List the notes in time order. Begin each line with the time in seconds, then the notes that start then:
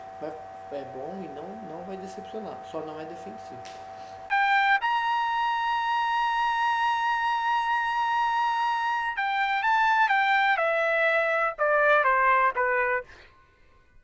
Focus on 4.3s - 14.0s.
4.30 G5
4.81 A#5
9.16 G5
9.62 A5
10.09 G5
10.57 E5
11.58 D5
12.04 C5
12.55 B4